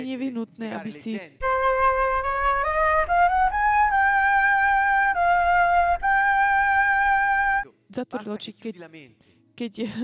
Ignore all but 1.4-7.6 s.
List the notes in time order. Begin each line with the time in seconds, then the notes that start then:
1.41 C5
2.22 C#5
2.63 D#5
3.08 F5
3.28 F#5
3.50 G#5
3.90 G5
5.13 F5
6.01 G5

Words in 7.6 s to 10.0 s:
zatvoril oči, keď, keď